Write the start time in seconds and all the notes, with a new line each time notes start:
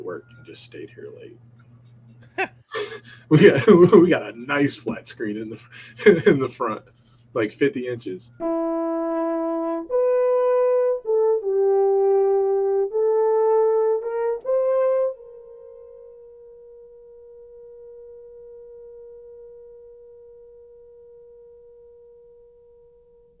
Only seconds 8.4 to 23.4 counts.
8.40 E4
9.89 B4
11.05 A4
11.42 G4
12.90 A4
14.02 A#4
14.44 C5
15.16 A#4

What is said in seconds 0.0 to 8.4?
work and just stayed here late. we got we got a nice flat screen in the in the front, like 50 inches.